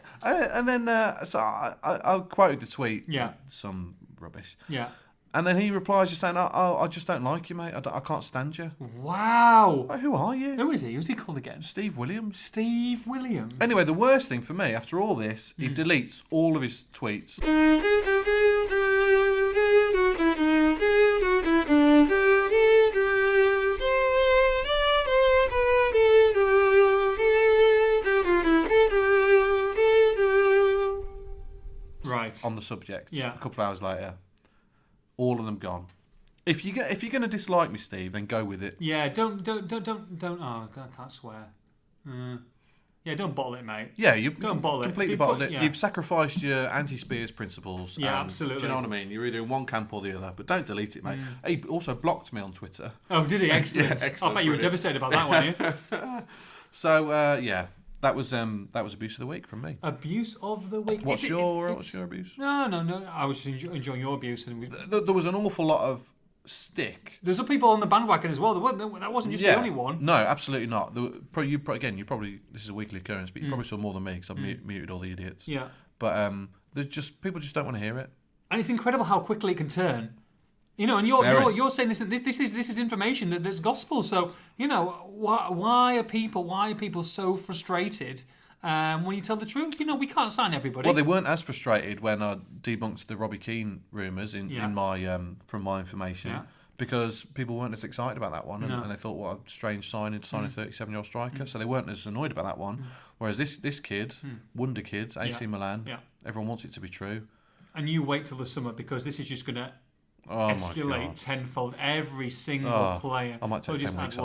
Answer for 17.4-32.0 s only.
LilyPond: \new Staff \with { instrumentName = "violin" } { \time 4/4 \tempo 4 = 141 dis'4 gis'8 g'8 gis'4 g'4~ | g'4 gis'4 fis'8 e'8 dis'4 | gis'4 fis'8 e'8 d'4 g'4 | a'4 g'2 c''4~ |
c''4 d''4 c''4 b'4 | a'4 g'2 a'4~ | a'4 g'8 f'8 e'8 a'8 g'4~ | g'4 a'4 g'2 | }